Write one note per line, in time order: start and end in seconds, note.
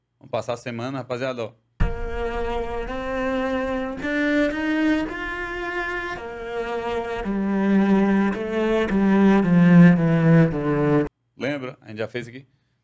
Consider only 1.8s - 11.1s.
1.80 2.88 A#3
2.88 3.97 C4
4.02 4.51 D4
4.51 5.05 D#4
5.09 6.16 F4
6.16 7.23 A#3
7.23 8.33 G3
8.34 8.88 A3
8.90 9.43 G3
9.43 9.97 F3
9.97 10.51 E3
10.51 11.06 D3